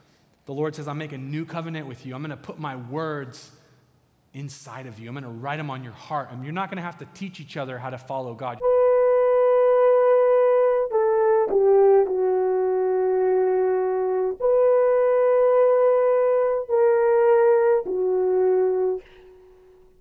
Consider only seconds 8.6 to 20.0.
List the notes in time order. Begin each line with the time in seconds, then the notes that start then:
8.60 B4
10.91 A4
11.51 G4
12.06 F#4
14.40 B4
16.69 A#4
17.86 F#4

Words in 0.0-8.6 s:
the Lord says, I'm making a new covenant with you. I'm going to put my words inside of you. I'm going to write them on your heart. I mean, you're not going to have to teach each other how to follow God.